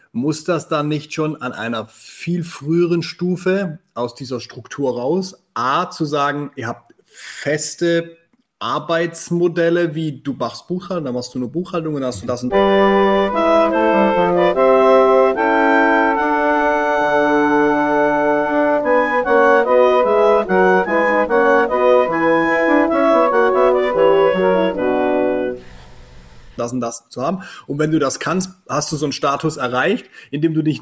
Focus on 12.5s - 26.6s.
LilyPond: <<
  \new Staff \with { instrumentName = "clarinet" } { \time 4/4 \tempo 4 = 147 d''2 e''4 c''4~ | c''8 d''8 e''2 g''4~ | g''4 fis''2.~ | fis''2.~ fis''8 gis''8~ |
gis''8 fis''4 dis''4 e''4 fis''8~ | fis''8 gis''4 fis''4 dis''4 gis''8~ | gis''4. e''4 fis''8 e''8 d''8 | cis''2 b'2 | }
  \new Staff \with { instrumentName = "saxophone" } { \time 4/4 b'2. a'4~ | a'8 b'8 c''2 a'4~ | a'1~ | a'2.~ a'8 b'8~ |
b'8 cis''4 b'2 ais'8~ | ais'8 b'4 cis''4 b'4.~ | b'4. cis''2 b'8~ | b'4 ais'4 fis'2 | }
  \new Staff \with { instrumentName = "horn" } { \time 4/4 g'2 e'2 | f'4 g'2 e'4~ | e'4 d'2.~ | d'1~ |
d'8 cis'4 fis'4 gis'4 fis'8~ | fis'8 e'8 dis'8 cis'4 fis'4 e'8~ | e'2~ e'8 fis'4. | g'4 fis'8 e'8 d'2 | }
  \new Staff \with { instrumentName = "bassoon" } { \time 4/4 g2 gis4 a8 g8 | f4 c'2 cis'4~ | cis'4 d'2 d4~ | d2~ d8 d'4 b8~ |
b8 ais4 b4 gis4 fis8~ | fis8 gis4 ais4 b4 e8~ | e8 e'8 d'8 cis'8 b8 ais8 b4 | e4 fis4 b,2 | }
>>